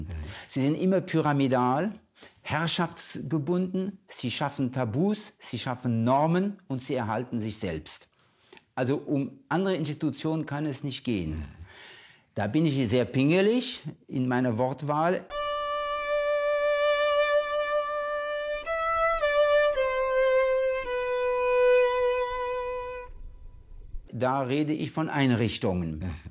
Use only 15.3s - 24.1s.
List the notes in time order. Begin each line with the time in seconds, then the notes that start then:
15.30 D5
18.66 E5
19.20 D5
19.75 C5
20.84 B4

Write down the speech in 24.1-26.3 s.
Da rede ich von Einrichtungen,